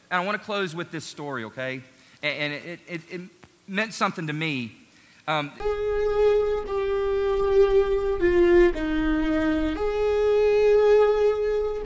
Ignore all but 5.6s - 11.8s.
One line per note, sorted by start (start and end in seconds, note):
5.60 6.63 G#4
6.66 8.20 G4
8.20 8.72 F4
8.74 9.75 D#4
9.75 11.82 G#4